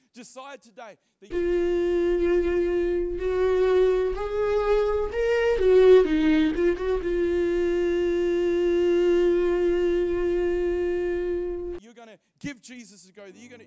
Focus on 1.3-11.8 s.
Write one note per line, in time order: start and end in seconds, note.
1.32 3.18 F4
3.18 4.14 F#4
4.15 5.10 G#4
5.12 5.59 A#4
5.59 6.04 F#4
6.04 6.52 D#4
6.55 6.76 F4
6.76 7.00 F#4
7.02 11.78 F4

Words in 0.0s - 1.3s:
Decide today that